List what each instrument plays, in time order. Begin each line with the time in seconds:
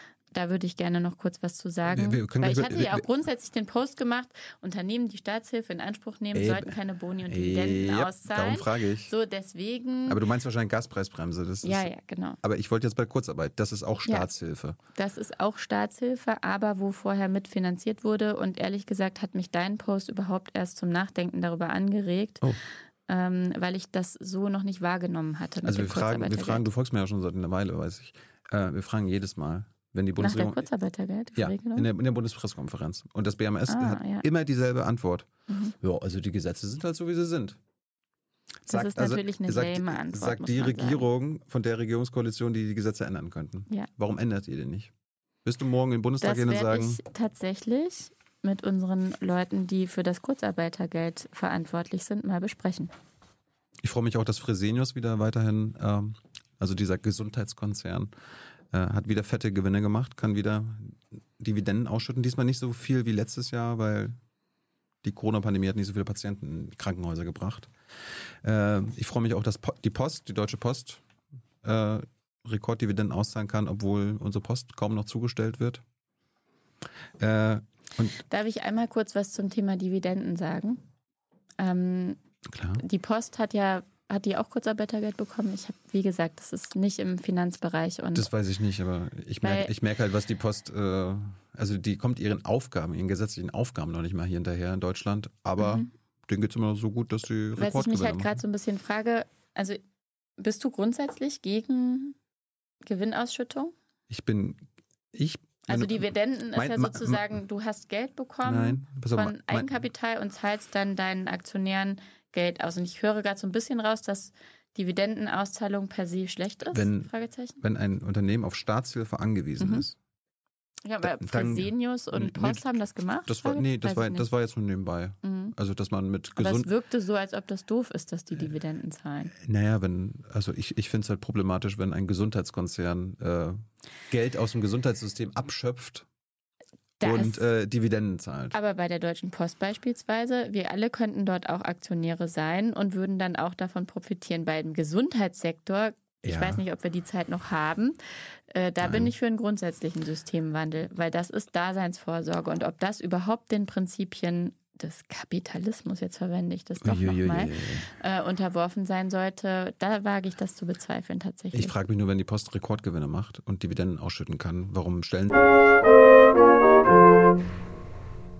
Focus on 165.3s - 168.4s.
165.30 trombone C#4, tuba C#4, horn G#4, trumpet F5
165.82 tuba A3, trombone C4, horn C5, trumpet D#5
166.33 tuba A#3, trombone C#4, horn F4, trumpet C#5
166.60 trombone D#4, horn G4
166.84 tuba F3, trombone F4, horn A4, trumpet C5